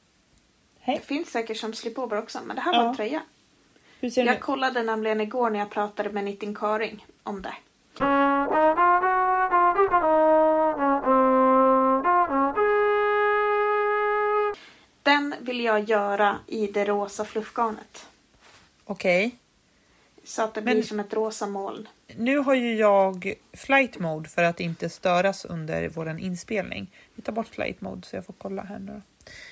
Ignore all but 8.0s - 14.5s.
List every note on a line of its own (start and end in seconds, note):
8.00 8.49 C#4
8.52 8.76 D#4
8.76 9.01 F4
9.01 9.50 F#4
9.50 9.75 F4
9.75 9.87 G4
9.90 10.01 F4
10.01 10.76 D#4
10.76 11.02 C#4
11.04 12.03 C4
12.03 12.29 F4
12.29 12.54 C#4
12.56 14.54 G#4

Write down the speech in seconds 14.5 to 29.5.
Den vill jag göra i det rosa fluffgarnet. Okej. Så att det Men- blir som ett rosa moln. Nu har ju jag flight mode för att inte störas under våran inspelning. Vi tar bort flight mode så jag får kolla här nu.